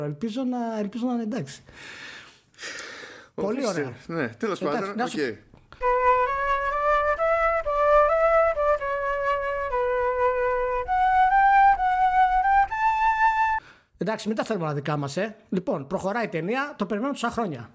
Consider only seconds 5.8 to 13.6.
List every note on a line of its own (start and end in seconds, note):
5.81 6.26 B4
6.26 6.71 C#5
6.71 7.16 D5
7.17 7.63 E5
7.65 8.08 D5
8.08 8.54 E5
8.55 8.78 D5
8.79 9.70 C#5
9.70 10.84 B4
10.85 11.29 F#5
11.29 11.75 G5
11.76 12.43 F#5
12.43 12.66 G5
12.70 13.59 A5